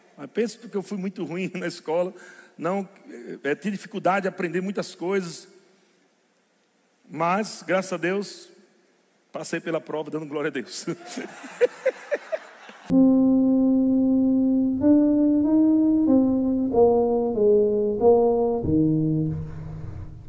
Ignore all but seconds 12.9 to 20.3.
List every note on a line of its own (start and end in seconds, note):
12.90 14.81 C4
14.81 15.43 D4
15.43 16.07 D#4
16.07 16.70 C4
16.73 17.34 A#3
17.34 17.98 G#3
17.99 18.63 A#3
18.64 19.28 D#3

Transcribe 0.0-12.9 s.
Mas penso porque eu fui muito ruim na escola, não é, tive dificuldade de aprender muitas coisas. Mas, graças a Deus, passei pela prova dando glória a Deus.